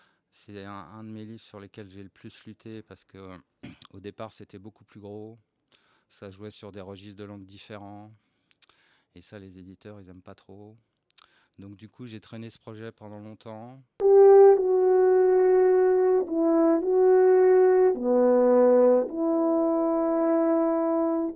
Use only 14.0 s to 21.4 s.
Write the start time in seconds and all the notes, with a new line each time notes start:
14.00 G4
14.56 F#4
16.26 E4
16.81 F#4
17.94 B3
19.08 E4